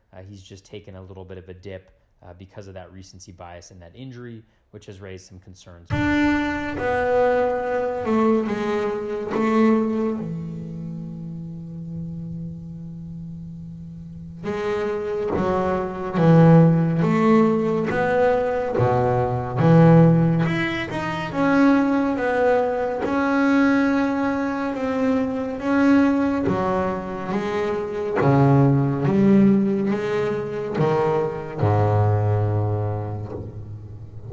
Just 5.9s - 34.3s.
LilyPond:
\new Staff \with { instrumentName = "double bass" } { \time 4/4 \tempo 4 = 70 d'4 b4. a8 gis4 | a4 e2.~ | e2 gis4 fis4 | e4 a4 b4 b,4 |
e4 e'8 dis'8 cis'4 b4 | cis'2 c'4 cis'4 | fis4 gis4 cis4 g4 | gis4 dis4 gis,2 | }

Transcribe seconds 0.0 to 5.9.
Uh, he's just taken a little bit of a dip uh, because of that recency bias and that injury, which has raised some concerns.